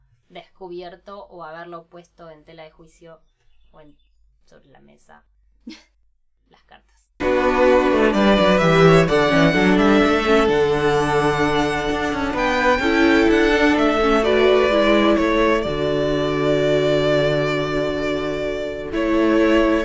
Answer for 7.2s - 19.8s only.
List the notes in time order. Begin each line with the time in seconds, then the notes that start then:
7.20 B3 D4 F#4 B4
7.92 A3
8.13 G3 B4 D5
8.39 F#3
8.58 E3 G4 E5
8.85 C#5
9.07 D3 A4 D5 F#5
9.29 E3 C#4
9.52 F#3 D4 A4
9.77 G3 E5
10.04 A3
10.25 C#4
10.47 D3 D4 F#5
11.90 D4
12.12 C#4
12.32 B3 B4 G5
12.79 C#4 E4 A4
13.28 D4 F#5
13.52 D4
13.76 A3 E5
14.02 C#4
14.22 F#4 B4 D5
14.69 G#3 E4
15.16 A3 A4 C#5
15.61 D3 F#4 D5
18.92 A3 E4 C#5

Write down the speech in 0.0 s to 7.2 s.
descubierto o haberlo puesto en tela de juicio o en, sobre la mesa las cartas.